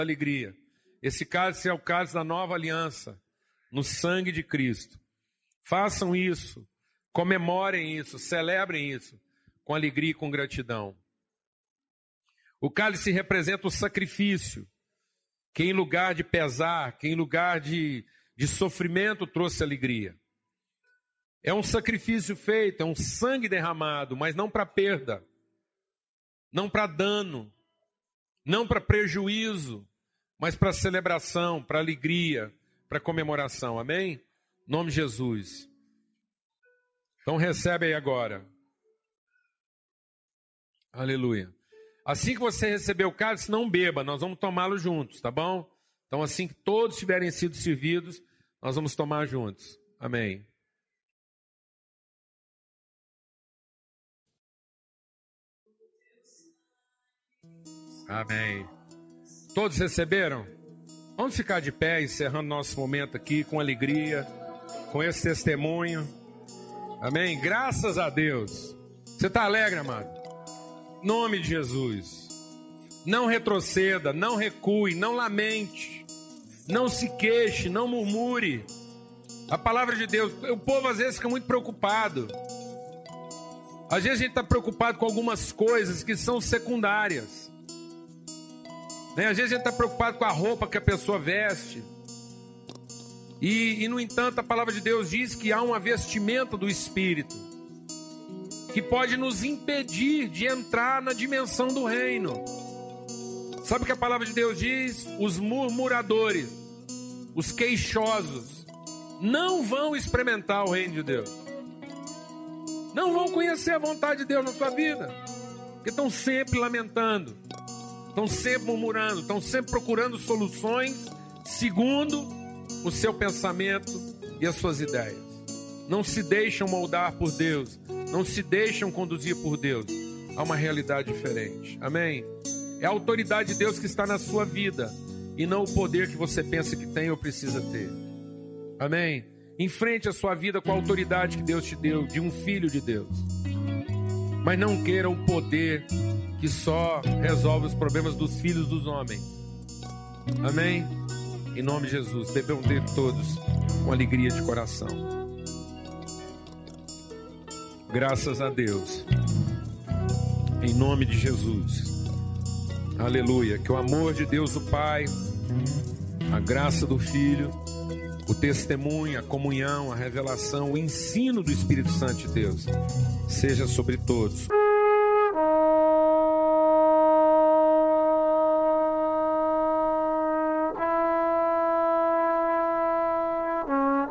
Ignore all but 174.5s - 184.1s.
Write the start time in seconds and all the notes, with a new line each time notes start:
174.50 G#4
175.33 D#4
180.78 E4
183.66 C#4